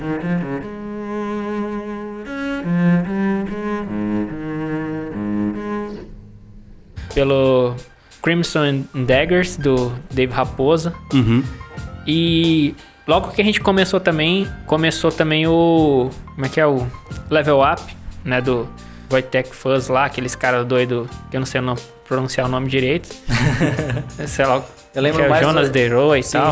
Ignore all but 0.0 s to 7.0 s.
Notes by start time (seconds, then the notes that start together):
0.00 D#3
0.22 F3
0.41 C#3
0.61 G#3
2.25 C#4
2.63 F3
3.05 G3
3.49 G#3
3.87 G#2
4.29 D#3
5.13 G#2
5.54 G#3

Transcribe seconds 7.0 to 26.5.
pelo Crimson Daggers do Dave Raposa. Uhum. E logo que a gente começou também, começou também o. Como é que é? O Level Up, né? Do Wojtek Fuzz lá, aqueles caras doidos, que eu não sei o nome- pronunciar o nome direito. sei lá. Eu lembro que é mais Jonas do- Dero e Sim, tal.